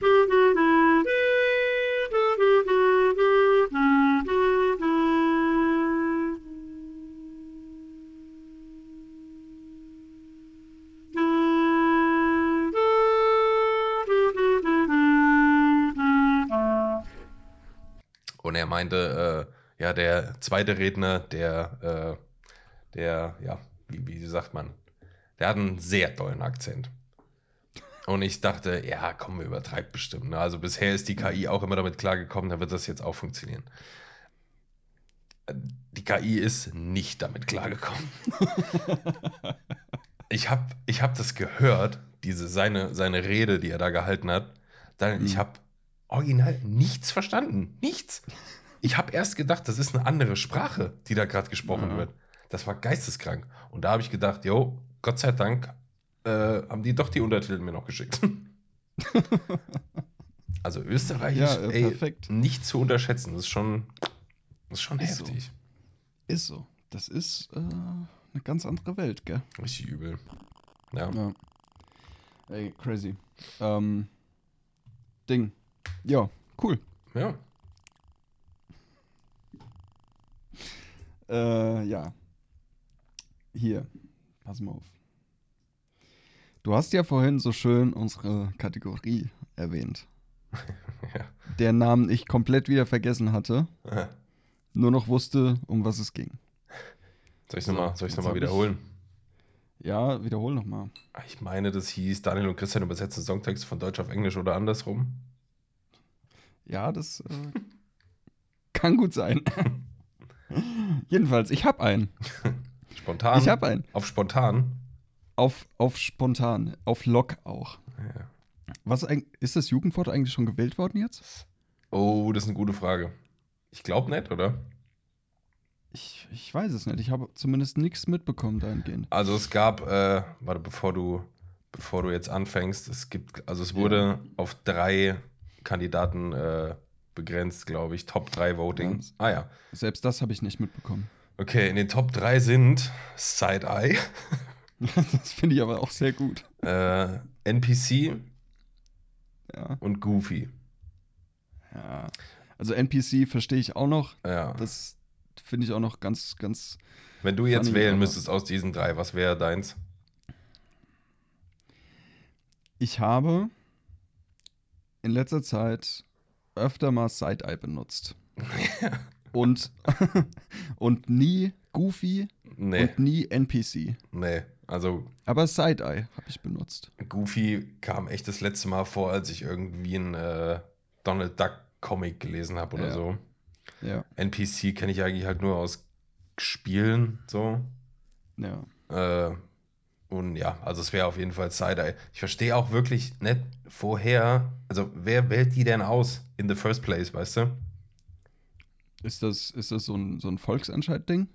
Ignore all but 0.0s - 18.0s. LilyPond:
\new Staff \with { instrumentName = "clarinet" } { \time 4/4 \tempo 4 = 113 g'8 fis'8 e'4 b'2 | a'8 g'8 fis'4 g'4 cis'4 | fis'4 e'2. | dis'1~ |
dis'1~ | dis'4 e'2. | a'2~ a'8 g'8 fis'8 e'8 | d'2 cis'4 a4 | }